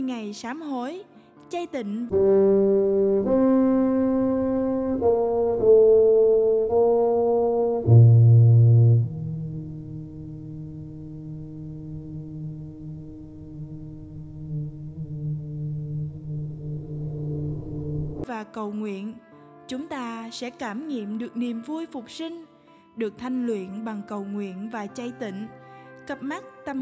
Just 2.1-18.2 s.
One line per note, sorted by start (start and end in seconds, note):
2.11 3.25 G3
3.25 4.98 C4
5.01 5.58 A#3
5.59 6.68 A3
6.68 7.84 A#3
7.86 9.01 A#2
9.01 18.24 D#3